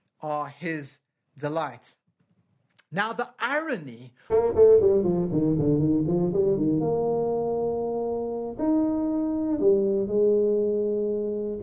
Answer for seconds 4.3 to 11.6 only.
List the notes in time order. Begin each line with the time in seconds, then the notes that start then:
4.30 A#3
4.55 A3
4.80 G3
5.03 F3
5.32 D#3
5.58 D3
5.78 D#3
6.07 F3
6.33 G3
6.56 D#3
6.80 A#3
8.58 D#4
9.60 G3
10.07 G#3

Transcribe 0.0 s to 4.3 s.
are his delight. Now, the irony